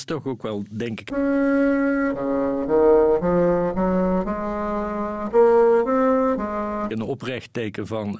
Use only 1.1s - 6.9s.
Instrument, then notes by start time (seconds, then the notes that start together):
bassoon
1.10 C#4
2.14 C#3
2.67 D#3
3.20 F3
3.75 F#3
4.24 G#3
5.32 A#3
5.84 C4
6.36 G#3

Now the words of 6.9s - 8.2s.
een oprecht teken van